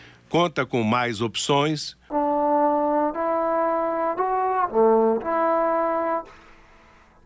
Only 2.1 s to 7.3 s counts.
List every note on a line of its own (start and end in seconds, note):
2.10 3.13 D4
3.13 4.16 E4
4.16 4.68 F#4
4.69 5.20 A3
5.21 6.24 E4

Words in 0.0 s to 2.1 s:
conta com mais opções,